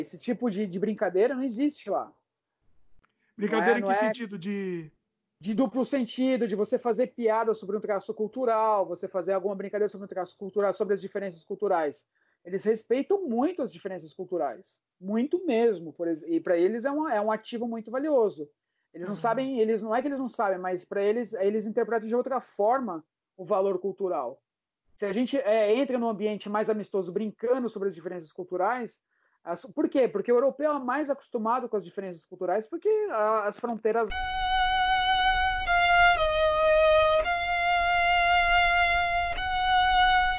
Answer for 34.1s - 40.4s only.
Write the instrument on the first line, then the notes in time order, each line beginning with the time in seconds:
violin
34.10 F#5
35.66 F5
36.16 D#5
37.24 F5
39.36 F#5